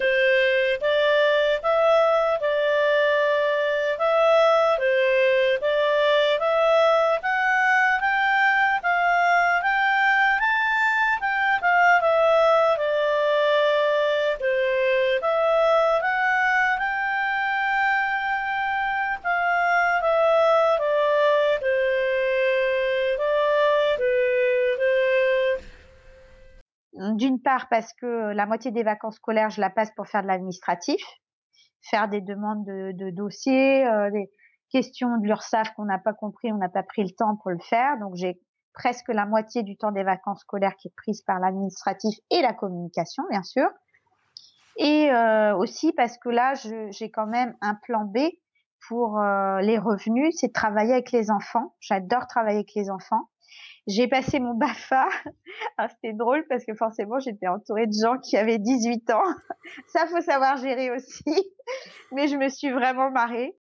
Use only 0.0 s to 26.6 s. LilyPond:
\new Staff \with { instrumentName = "clarinet" } { \time 4/4 \tempo 4 = 75 c''4 d''4 e''4 d''4~ | d''4 e''4 c''4 d''4 | e''4 fis''4 g''4 f''4 | g''4 a''4 g''8 f''8 e''4 |
d''2 c''4 e''4 | fis''4 g''2. | f''4 e''4 d''4 c''4~ | c''4 d''4 b'4 c''4 | }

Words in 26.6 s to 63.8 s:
d'une part parce que la moitié des vacances scolaires, je la passe pour faire de l'administratif, faire des demandes de, dossiers, euh, des questions de l'URSSAF qu'on n'a pas compris, on n'a pas pris le temps pour le faire. Donc j'ai presque la moitié du temps des vacances scolaires qui est prise par l'administratif et la communication, bien sûr. Et euh, aussi parce que là, j'ai quand même un plan B pour euh, les revenus, c'est de travailler avec les enfants. J'adore travailler avec les enfants. J'ai passé mon BAFA. Ah, c'était drôle parce que forcément, j'étais entourée de gens qui avaient 18 ans. Ça, faut savoir gérer aussi. Mais je me suis vraiment marrée.